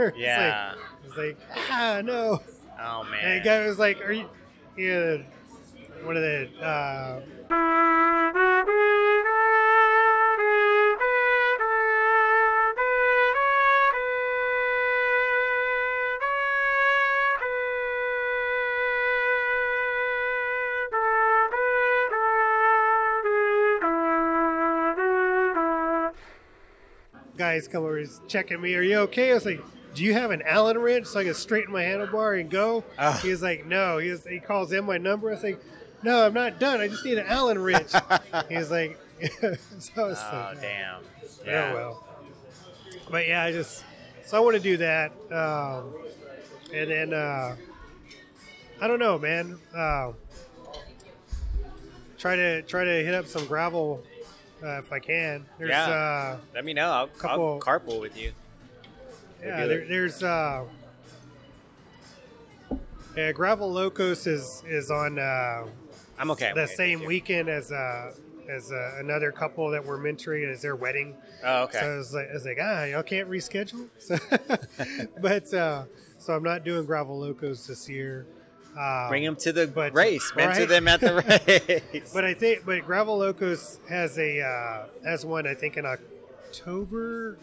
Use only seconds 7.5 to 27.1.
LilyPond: \new Staff \with { instrumentName = "trumpet" } { \time 4/4 \tempo 4 = 103 e'4. fis'8 gis'4 a'4~ | a'4 gis'4 b'4 a'4~ | a'4 b'4 cis''4 b'4~ | b'2. cis''4~ |
cis''4 b'2.~ | b'2. a'4 | b'4 a'2 gis'4 | e'2 fis'4 e'4 | }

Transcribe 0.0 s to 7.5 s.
It's Yeah. like, it's like, ah, no. Oh And man. the guy was like, "Are you?" Yeah, one of the uh,